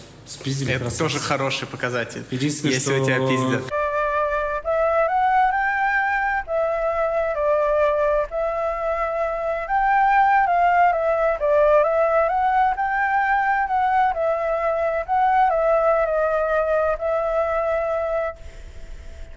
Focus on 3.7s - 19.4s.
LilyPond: \new Staff \with { instrumentName = "flute" } { \time 4/4 \tempo 4 = 131 d''2 e''4 fis''4 | g''2 e''2 | d''2 e''2~ | e''4 g''4.~ g''16 f''4 e''16~ |
e''8. d''4 e''4 fis''4 g''16~ | g''4.~ g''16 fis''4 e''4~ e''16~ | e''8. fis''4 e''4~ e''16 dis''4~ | dis''4 e''2. | }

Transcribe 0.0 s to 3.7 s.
спиздили Это красавцы. тоже хороший показатель. Единственное, если что у тебя пиздят.